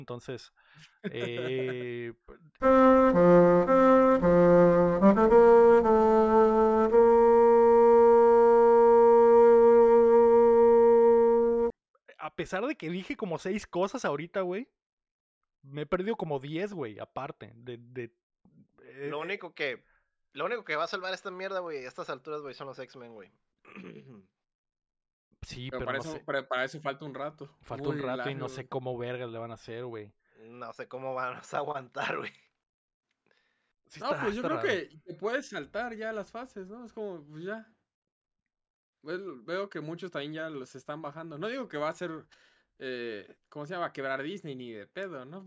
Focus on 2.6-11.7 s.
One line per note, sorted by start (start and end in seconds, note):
2.61 3.13 C4
3.13 3.66 F3
3.66 4.19 C4
4.21 5.00 F3
5.00 5.13 G3
5.15 5.28 A3
5.29 5.82 A#3
5.82 6.89 A3
6.90 11.70 A#3